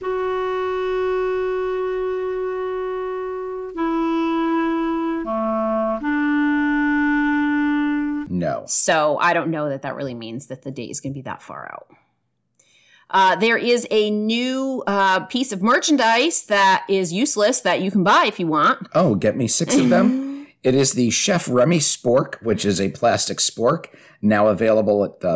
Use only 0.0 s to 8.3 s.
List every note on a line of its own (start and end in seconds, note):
0.01 3.74 F#4
3.74 5.24 E4
5.24 5.99 A3
6.00 8.25 D4